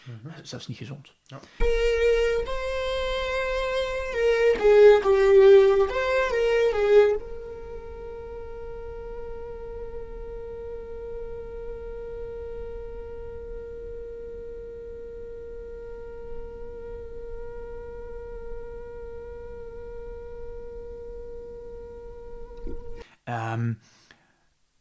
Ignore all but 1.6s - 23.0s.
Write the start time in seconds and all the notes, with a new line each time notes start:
1.60 A#4
2.46 C5
4.13 A#4
4.59 G#4
5.03 G4
5.89 C5
6.30 A#4
6.72 G#4
7.19 A#4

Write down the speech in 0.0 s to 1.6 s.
Mhm. zelfs niet gezond. Ja.